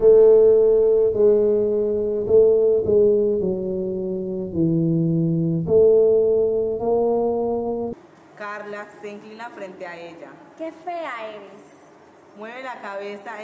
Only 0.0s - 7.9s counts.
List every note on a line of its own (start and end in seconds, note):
0.00 1.13 A3
1.13 2.26 G#3
2.26 2.83 A3
2.85 3.40 G#3
3.40 4.52 F#3
4.52 5.66 E3
5.67 6.79 A3
6.79 7.92 A#3